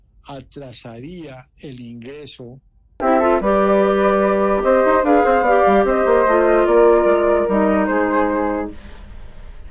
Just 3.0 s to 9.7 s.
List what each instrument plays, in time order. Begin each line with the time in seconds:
3.00 bassoon C4, clarinet E4, flute G4 E5
3.19 clarinet F4, flute A4
3.40 bassoon G3, clarinet G4, flute B4 D5
4.62 bassoon C4, flute C5 D#5
4.85 bassoon D#4
5.03 bassoon D4, clarinet G#4, flute B4 F5
5.24 bassoon C4, flute C5
5.41 bassoon B3, clarinet G4, flute D5
5.66 bassoon G3
5.84 bassoon C4, flute C5 D#5
6.05 bassoon A#3
6.27 bassoon A3, clarinet F4
6.66 bassoon A#3, flute A#4 D5
7.05 bassoon G#3
7.48 bassoon G3, clarinet D#4, flute D#5
7.86 bassoon G#3, flute G#4 C5